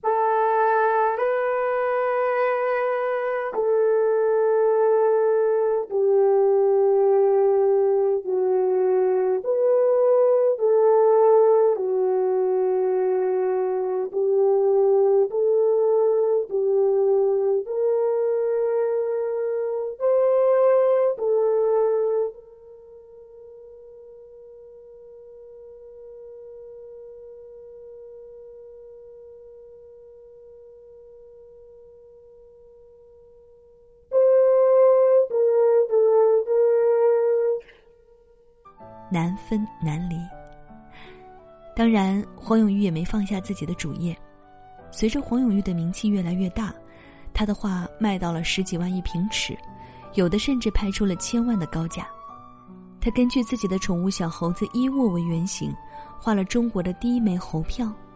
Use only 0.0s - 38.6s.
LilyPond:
\new Staff \with { instrumentName = "horn" } { \time 4/4 \tempo 4 = 51 a'4 b'2 a'4~ | a'4 g'2 fis'4 | b'4 a'4 fis'2 | g'4 a'4 g'4 ais'4~ |
ais'4 c''4 a'4 ais'4~ | ais'1~ | ais'1~ | ais'4 c''4 ais'8 a'8 ais'4 | }